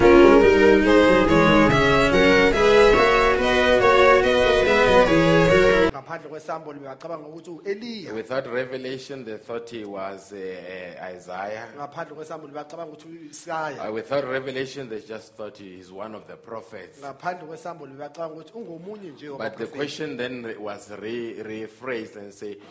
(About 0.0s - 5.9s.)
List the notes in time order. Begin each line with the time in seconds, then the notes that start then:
0.00 A#3 C#4 F4 A#4
0.22 G#3
0.41 G3 D#4 A#4
0.83 G#3 G#4 C5
1.07 F#3
1.26 E3 G#3 C#5
1.45 D#3
1.67 C#3 C#4 E5
2.11 F#3 A#4 F#5
2.51 G#3 G#4 B4 E5
2.92 A#3 F#4 C#5
3.37 B3 B4 D#5
3.80 A#3 C#5
4.23 B3 B4 D#5
4.45 A#3
4.65 G#3 B3 E5
4.85 F#3 D#5
5.04 E3 G#4 C#5
5.49 F#3 F#4 A#4
5.72 E4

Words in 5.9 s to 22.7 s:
ngaphandle kwesambulo bebacabanga ukuthi u-eliya Without revelation, they thought he was uh, uh, Isaiah. ngaphandle kwesambulo bacabanga ukuthi u-isaya Uh, without revelation, they just thought he is one of the prophets. ngaphandle kwesambulo bebacabanga ukuthi ungomunye nje But the question then was re- rephrased and say,